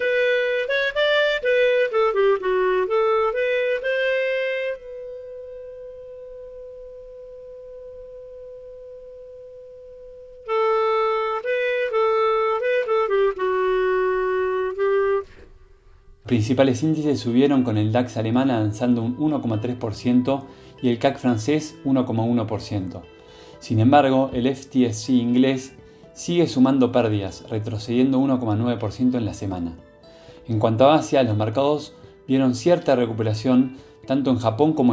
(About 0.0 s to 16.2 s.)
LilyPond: \new Staff \with { instrumentName = "clarinet" } { \time 4/4 \tempo 4 = 126 b'4. cis''8 d''4 b'4 | a'8 g'8 fis'4 a'4 b'4 | c''2 b'2~ | b'1~ |
b'1~ | b'2 a'2 | b'4 a'4. b'8 a'8 g'8 | fis'2. g'4 | }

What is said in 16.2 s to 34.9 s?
principales índices subieron con el DAX alemán avanzando un 1,3% y el CAC francés 1,1%. Sin embargo, el FTSE inglés sigue sumando pérdidas, retrocediendo 1,9% en la semana. En cuanto a Asia, los mercados vieron cierta recuperación tanto en Japón como